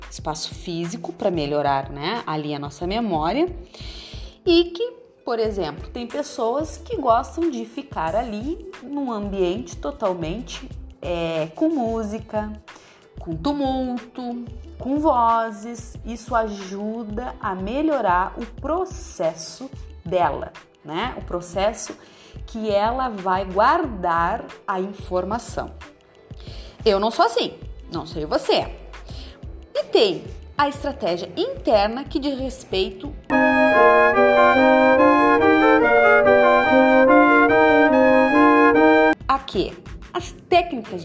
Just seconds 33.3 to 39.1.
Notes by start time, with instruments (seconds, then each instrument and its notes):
33.30 tuba C4, trombone D#4, horn D#5, trumpet G#5
33.72 tuba A#3, trombone F4
34.12 tuba B3, trombone G4, horn D5, trumpet G5
34.36 trombone F4
34.53 tuba C4, trombone D#4, horn C5
34.95 tuba D4, trombone F4, trumpet G#5
35.18 horn A#4
35.39 tuba D#4, trombone G4, trumpet G5
35.59 trombone A4, horn C5
35.79 tuba A#3, trombone A#4, horn D5, trumpet F5
36.03 trombone G#4
36.24 tuba B3, trombone G4, trumpet G5
36.43 trombone F4
36.65 tuba C4, trombone D#4, horn C5
37.06 tuba D4, trombone F4, trumpet F5
37.27 horn A#4
37.48 tuba D#4, trombone D#4, trumpet G5
37.68 tuba D4
37.88 tuba C4, horn C5, trumpet G#5
38.30 tuba D4, trombone F4, horn A#4
38.74 tuba D#4, trombone D#4, trumpet G5